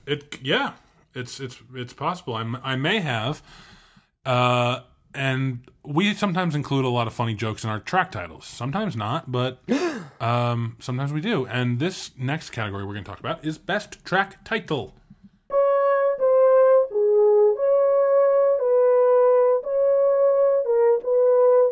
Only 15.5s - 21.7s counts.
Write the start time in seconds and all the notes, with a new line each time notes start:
15.50 C#5
16.18 C5
16.90 G#4
17.56 C#5
18.58 B4
19.63 C#5
20.65 A#4
21.03 B4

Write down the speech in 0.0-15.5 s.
It yeah, it's it's it's possible. I I may have, uh, and we sometimes include a lot of funny jokes in our track titles. Sometimes not, but um, sometimes we do. And this next category we're going to talk about is best track title.